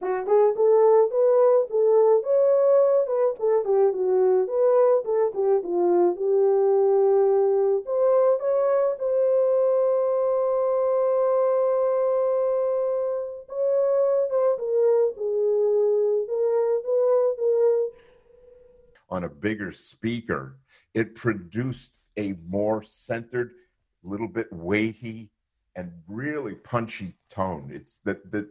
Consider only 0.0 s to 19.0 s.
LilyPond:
\new Staff \with { instrumentName = "horn" } { \time 4/4 \tempo 4 = 107 fis'8 gis'8 a'4 b'4 a'4 | cis''4. b'8 a'8 g'8 fis'4 | b'4 a'8 g'8 f'4 g'4~ | g'2 c''4 cis''4 |
c''1~ | c''1 | cis''4. c''8 ais'4 gis'4~ | gis'4 ais'4 b'4 ais'4 | }